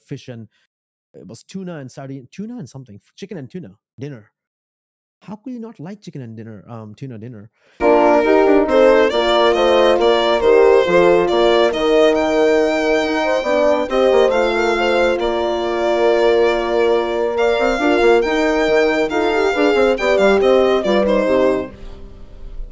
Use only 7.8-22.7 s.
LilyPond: <<
  \new Staff \with { instrumentName = "violin" } { \time 4/4 \tempo 4 = 138 ais'2 c''4 d''4 | dis''4 d''4 c''2 | d''4 dis''4 g''2~ | g''2 dis''4 f''4~ |
f''4 d''2.~ | d''2 f''2 | g''2 f''2 | g''8 f''8 dis''4 d''8 c''4. | }
  \new Staff \with { instrumentName = "horn" } { \time 4/4 f'4 g'4 a'4 ais'4 | c''4 ais'2 a'4 | ais'1~ | ais'8 c''8 d''4 c''4. ais'8 |
c''4 ais'2.~ | ais'2 d''4 ais'4~ | ais'2 a'4 b'8 c''8 | d''4 c''4 b'4 g'4 | }
  \new Staff \with { instrumentName = "horn" } { \time 4/4 d'4 dis'2 f'4~ | f'2 g'4 f'4~ | f'4 dis'2.~ | dis'4 d'4 g'4 f'4~ |
f'1~ | f'2 ais'4 f'4 | dis'2 f'8 g'8 gis'4 | g'2 f'8 dis'4. | }
  \new Staff \with { instrumentName = "bassoon" } { \time 4/4 ais4 dis'8 d'8 c'4 ais4 | a4 ais4 dis4 f4 | ais4 dis2. | dis'4 b4 c'8 ais8 a4~ |
a4 ais2.~ | ais2~ ais8 c'8 d'8 ais8 | dis'4 dis4 dis'4 d'8 c'8 | b8 g8 c'4 g4 c4 | }
>>